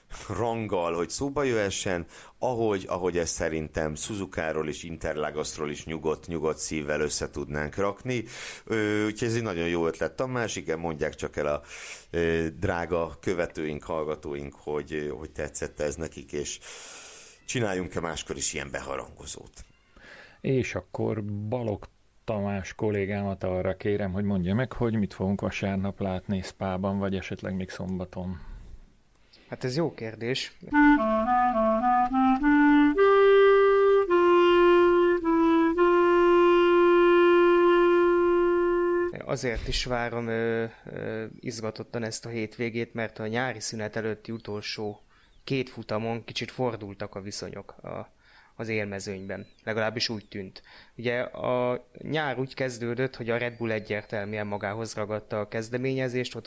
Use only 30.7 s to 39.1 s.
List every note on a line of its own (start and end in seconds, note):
30.72 30.97 D4
30.97 31.24 A3
31.24 31.52 B3
31.53 31.80 A3
31.80 32.08 B3
32.10 32.38 C4
32.39 32.95 D4
32.95 34.07 G4
34.07 35.19 F4
35.20 35.74 E4
35.74 39.11 F4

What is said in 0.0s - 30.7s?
ranggal, hogy szóba jöhessen, ahogy, ahogy ezt szerintem Suzukáról és Interlagosról is nyugodt, nyugodt szívvel össze tudnánk rakni. Úgyhogy ez egy nagyon jó ötlet. Tamás, igen, mondják csak el a drága követőink, hallgatóink, hogy, hogy tetszett ez nekik, és csináljunk-e máskor is ilyen beharangozót. És akkor Balog Tamás kollégámat arra kérem, hogy mondja meg, hogy mit fogunk vasárnap látni Spában, vagy esetleg még szombaton. Hát ez jó kérdés.